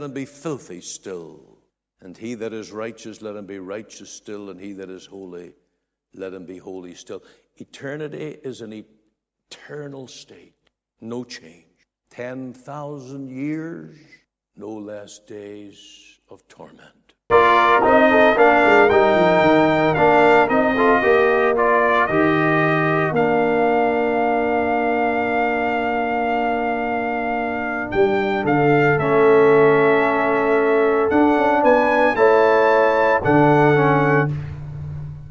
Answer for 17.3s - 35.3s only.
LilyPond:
<<
  \new Staff \with { instrumentName = "trumpet" } { \time 4/4 \tempo 4 = 113 d''4 dis''4 f''4 g''4~ | g''4 f''4 dis''2 | d''4 dis''2 f''4~ | f''1~ |
f''1 | g''4 f''4 e''2~ | e''2 fis''4 gis''4 | a''2 fis''2 | }
  \new Staff \with { instrumentName = "horn" } { \time 4/4 ais'4. a'8 ais'2~ | ais'2~ ais'8 a'8 ais'4~ | ais'1~ | ais'1~ |
ais'1~ | ais'4 a'2.~ | a'2. b'4 | cis''2 a'2 | }
  \new Staff \with { instrumentName = "trombone" } { \time 4/4 f'4 dis'4 d'4 dis'4~ | dis'4 d'4 dis'8 f'8 g'4 | f'4 g'2 d'4~ | d'1~ |
d'1~ | d'2 cis'2~ | cis'2 d'2 | e'2 d'4 cis'4 | }
  \new Staff \with { instrumentName = "tuba" } { \time 4/4 ais4 c'4 ais8 gis8 g8 f8 | dis4 ais4 c'4 ais4~ | ais4 dis2 ais4~ | ais1~ |
ais1 | g4 d4 a2~ | a2 d'8 cis'8 b4 | a2 d2 | }
>>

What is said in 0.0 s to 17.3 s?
him be filthy still. And he that is righteous, let him be righteous still. And he that is holy, let him be holy still. Eternity is an eternal state, no change. 10,000 years, no less days of torment.